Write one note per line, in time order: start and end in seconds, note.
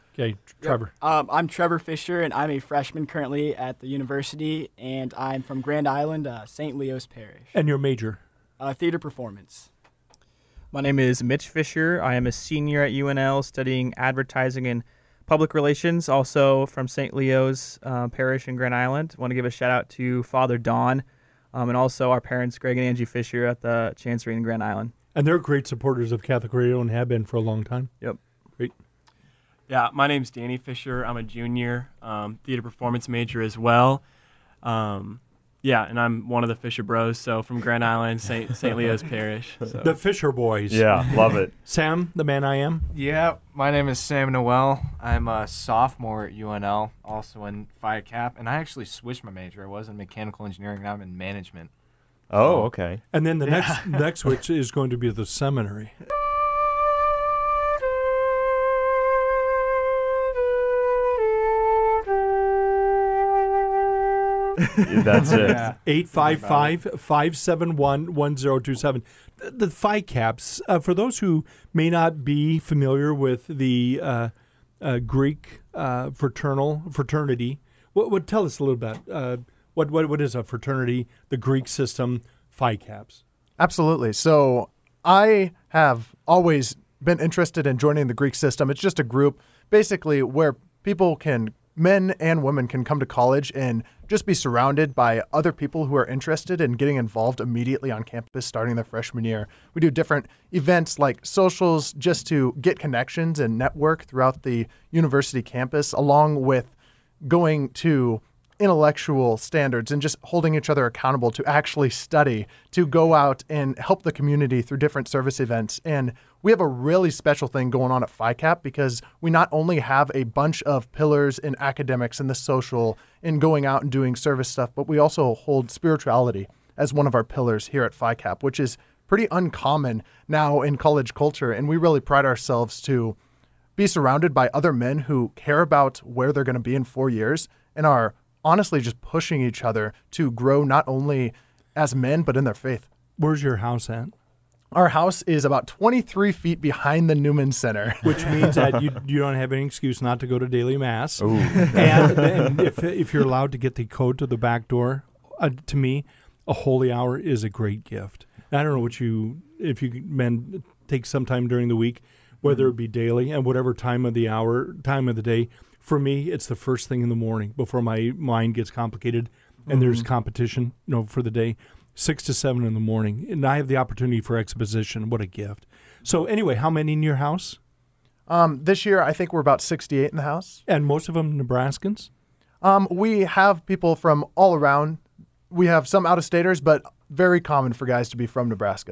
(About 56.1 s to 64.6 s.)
56.10 57.79 D5
57.81 60.34 C5
60.34 61.17 B4
61.17 62.02 A4
62.06 64.56 G4